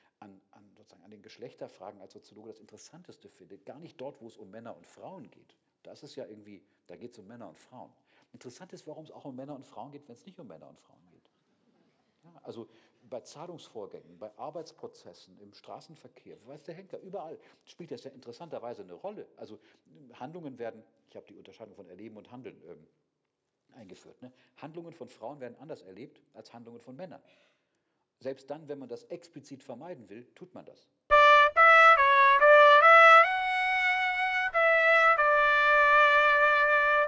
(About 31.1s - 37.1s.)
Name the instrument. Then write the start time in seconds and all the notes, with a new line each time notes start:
trumpet
31.10 D5
31.56 E5
31.96 C#5
32.40 D5
32.81 E5
33.23 F#5
34.53 E5
35.17 D5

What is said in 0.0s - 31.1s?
an, an, sozusagen an den Geschlechterfragen als Soziologe das Interessanteste finde. Gar nicht dort, wo es um Männer und Frauen geht. Da ist ja irgendwie, da geht es um Männer und Frauen. Interessant ist, warum es auch um Männer und Frauen geht, wenn es nicht um Männer und Frauen geht. Ja, also bei Zahlungsvorgängen, bei Arbeitsprozessen, im Straßenverkehr, weiß der Henker, überall spielt das ja interessanterweise eine Rolle. Also Handlungen werden, ich habe die Unterscheidung von Erleben und Handeln ähm, eingeführt, ne? Handlungen von Frauen werden anders erlebt als Handlungen von Männern. Selbst dann, wenn man das explizit vermeiden will, tut man das.